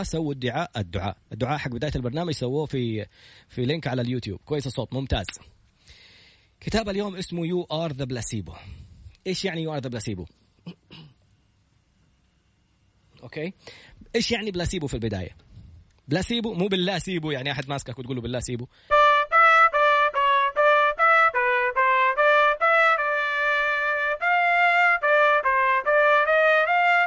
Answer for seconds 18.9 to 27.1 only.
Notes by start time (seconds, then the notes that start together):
18.90 D5
19.31 E5
19.72 D5
20.14 C#5
20.56 D5
20.98 E5
21.33 B4
21.75 C5
22.16 D5
22.60 E5
22.97 D5
24.20 F5
25.01 D5
25.44 C5
25.85 D5
26.25 D#5
26.66 F5